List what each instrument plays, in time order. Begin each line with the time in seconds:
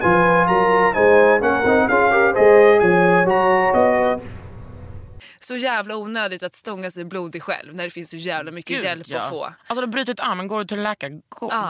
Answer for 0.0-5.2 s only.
0.00 tuba F3, trombone F4, horn B4, trumpet G#5
0.47 tuba F#3, horn A#4, trumpet A#5
0.93 tuba G#3, trombone D#4, horn C5, trumpet G#5
1.39 tuba A#3, trombone C#4, horn A#4, trumpet F#5
1.64 tuba C4, trombone D#4
1.87 tuba C#4, trombone F4, horn G#4, trumpet F5
2.11 trombone G4, horn A#4
2.31 trombone G#4, horn C5, trumpet D#5
2.38 tuba G#3
2.79 tuba F3, horn C#5, trumpet G#5
3.25 tuba F#3, trombone F#4, trumpet A#5
3.73 tuba B3, trumpet D#5
3.96 horn B4